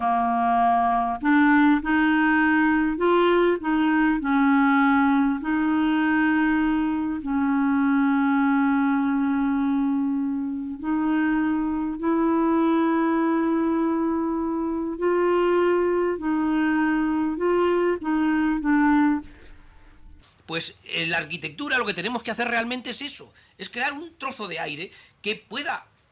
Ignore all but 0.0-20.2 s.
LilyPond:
\new Staff \with { instrumentName = "clarinet" } { \time 4/4 \tempo 4 = 100 ais2 d'4 dis'4~ | dis'4 f'4 dis'4 cis'4~ | cis'4 dis'2. | cis'1~ |
cis'2 dis'2 | e'1~ | e'4 f'2 dis'4~ | dis'4 f'4 dis'4 d'4 | }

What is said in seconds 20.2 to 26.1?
Pues en la arquitectura lo que tenemos que hacer realmente es eso, es crear un trozo de aire que pueda